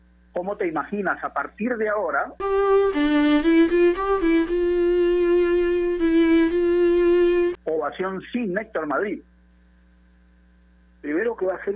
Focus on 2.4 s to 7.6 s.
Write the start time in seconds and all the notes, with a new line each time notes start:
2.40 G4
2.93 D4
3.43 E4
3.69 F4
3.95 G4
4.21 E4
4.47 F4
5.99 E4
6.50 F4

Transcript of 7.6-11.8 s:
ovación sin Héctor Madrid? Primero que va a ser